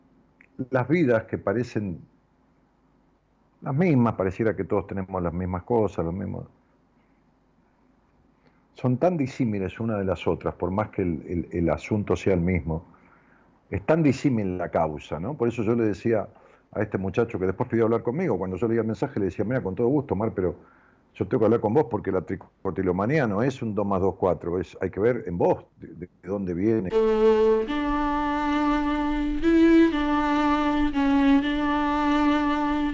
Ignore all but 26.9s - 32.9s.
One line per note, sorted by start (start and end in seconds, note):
26.91 27.67 A3
27.67 29.42 D4
29.42 29.91 E4
29.91 30.92 D4
30.93 31.42 C#4
31.42 32.93 D4